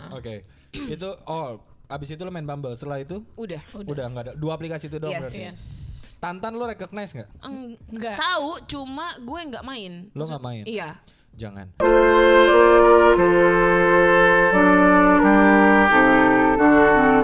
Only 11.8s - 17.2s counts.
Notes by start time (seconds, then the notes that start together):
11.80 A3 F4 C5
12.46 A#3 D5
12.82 A#4
13.16 F3 A4 C5
14.51 F#3 D4 D5
15.19 G3 G4 A#4
15.89 C3 D#4 A4
16.57 D3 D4 F#4
16.95 C4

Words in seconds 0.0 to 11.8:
Oke. itu oh, abis itu lu main Bumble. Setelah itu Udah. udah nggak ada dua aplikasi itu doang Yes. berarti. Yes. Tantan lu recognize nggak? Eng- Enggak. Tahu, cuma gue nggak main. Lu nggak main? Iya. Jangan.